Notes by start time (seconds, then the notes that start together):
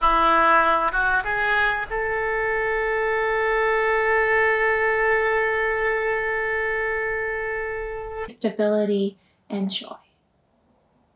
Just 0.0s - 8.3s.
0.01 E4
0.91 F#4
1.24 G#4
1.89 A4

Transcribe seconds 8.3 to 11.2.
stability, and joy.